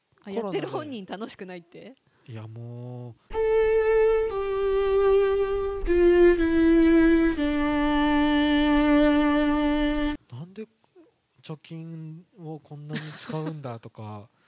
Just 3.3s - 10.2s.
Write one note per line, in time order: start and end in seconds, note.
3.33 4.29 A4
4.29 5.82 G4
5.87 6.37 F4
6.37 7.37 E4
7.37 10.16 D4